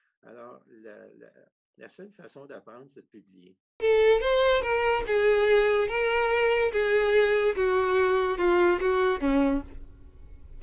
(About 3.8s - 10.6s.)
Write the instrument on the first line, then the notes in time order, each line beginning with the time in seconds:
violin
3.80 A4
4.21 C5
4.61 A#4
5.07 G#4
5.88 A#4
6.72 G#4
7.55 F#4
8.37 F4
8.80 F#4
9.20 C#4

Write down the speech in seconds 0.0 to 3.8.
Alors, la seule façon d'apprendre, c'est de publier.